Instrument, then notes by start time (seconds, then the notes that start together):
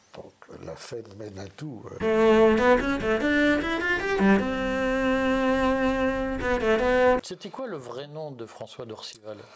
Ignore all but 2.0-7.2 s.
cello
2.01 A3
2.58 B3
2.80 C#4
3.01 A3
3.20 D4
3.61 E4
3.81 F4
4.00 G4
4.19 G3
4.39 C4
6.41 B3
6.61 A3
6.79 B3